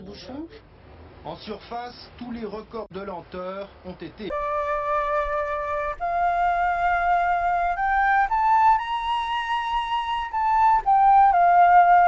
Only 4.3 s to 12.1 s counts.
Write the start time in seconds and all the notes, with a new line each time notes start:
4.30 D5
5.99 F5
7.76 G5
8.29 A5
8.78 A#5
10.31 A5
10.85 G5
11.32 F5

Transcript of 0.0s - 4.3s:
bouchons. En surface, tous les records de lenteur ont été